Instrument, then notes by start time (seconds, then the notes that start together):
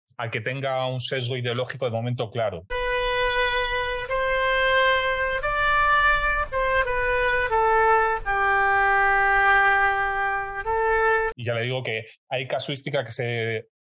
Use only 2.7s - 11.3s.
oboe
2.70 B4
4.08 C5
5.41 D5
6.52 C5
6.85 B4
7.50 A4
8.25 G4
10.64 A4